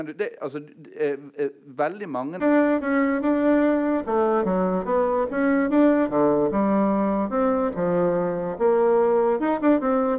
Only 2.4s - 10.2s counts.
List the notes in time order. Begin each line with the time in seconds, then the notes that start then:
2.40 D4
2.80 C#4
3.21 D4
4.06 A3
4.44 F#3
4.85 B3
5.30 C#4
5.70 D4
6.09 D3
6.51 G3
7.29 C4
7.75 F3
8.58 A#3
9.39 D#4
9.61 D4
9.80 C4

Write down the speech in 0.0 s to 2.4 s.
du, det, altså, eh, eh, veldig mange